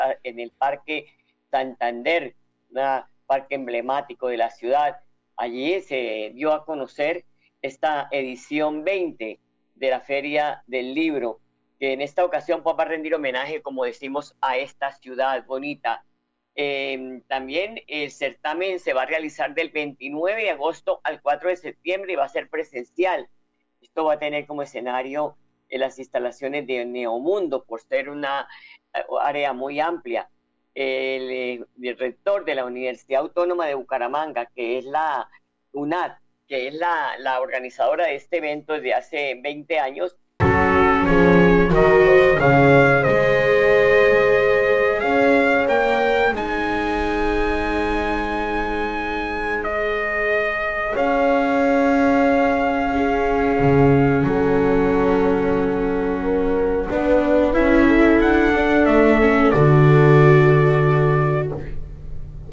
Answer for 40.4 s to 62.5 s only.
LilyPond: <<
  \new Staff \with { instrumentName = "trumpet" } { \time 4/4 \tempo 4 = 91 a'4 cis''4 dis''4 f''4 | dis''2. f''4 | g''4 gis''2.~ | gis''2 dis''2 |
f''1~ | f''4 fis''2.~ | fis''2 e''4 fis''4 | e''4 d''2. | }
  \new Staff \with { instrumentName = "horn" } { \time 4/4 fis'4 gis'4 ais'8 c''8 cis''4 | c''2. cis''4~ | cis''4 c''2.~ | c''1 |
cis''2. gis'4~ | gis'4 a'2. | ais'4 b'4. a'4.~ | a'1 | }
  \new Staff \with { instrumentName = "viola" } { \time 4/4 cis'2 fis'4 gis'4~ | gis'1 | ais'4 dis'2.~ | dis'2 gis'2~ |
gis'2. cis'4~ | cis'1~ | cis'4 d'4 e'4. d'8~ | d'8 cis'8 fis'2. | }
  \new Staff \with { instrumentName = "double bass" } { \time 4/4 fis4 f4 dis4 cis4 | gis2. cis'4 | ais4 gis2.~ | gis1 |
cis'1 | cis4 fis2.~ | fis4 b4 cis'4 d'4 | a4 d2. | }
>>